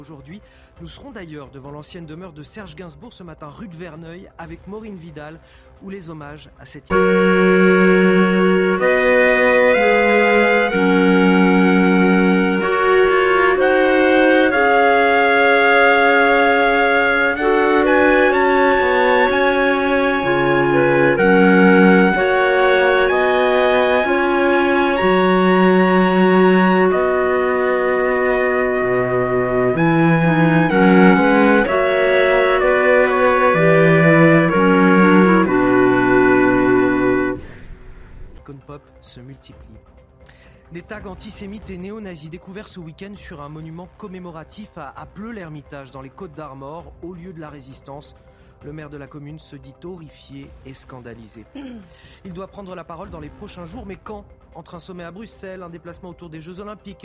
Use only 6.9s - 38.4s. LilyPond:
<<
  \new Staff \with { instrumentName = "trumpet" } { \time 4/4 \tempo 4 = 63 cis''2 dis''4 f''4 | fis''2 cis''4 fis''4 | f''2. fis''8 gis''8 | a''4 gis''2 fis''4~ |
fis''4 gis''2 ais''4~ | ais''4 dis''2. | gis''4 fis''4 e''4 d''8 cis''8 | d''4 cis''4 b'2 | }
  \new Staff \with { instrumentName = "clarinet" } { \time 4/4 ais'2 b'2 | ais'2. c''4 | cis''2. a'8 b'8 | cis''2~ cis''8 b'8 ais'4 |
cis''4 dis''4 cis''2~ | cis''4 b'2.~ | b'4 ais'8 b'8 cis''4 b'4~ | b'4 ais'4 fis'2 | }
  \new Staff \with { instrumentName = "clarinet" } { \time 4/4 fis'2. gis'4 | cis'2 fis'2 | gis'2. fis'4~ | fis'2 f'4 cis'4 |
fis'2 f'4 fis'4~ | fis'1 | e'8 dis'8 cis'4 fis'2 | g'8 e'8 cis'8 d'16 e'16 d'2 | }
  \new Staff \with { instrumentName = "cello" } { \time 4/4 fis2 b4 gis4 | fis2 fis'8 f'8 dis'4 | cis'2. d'4 | cis'8 b8 cis'4 cis4 fis4 |
ais4 b4 cis'4 fis4~ | fis4 b2 b,4 | e4 fis8 gis8 ais4 b4 | e4 fis4 b,2 | }
>>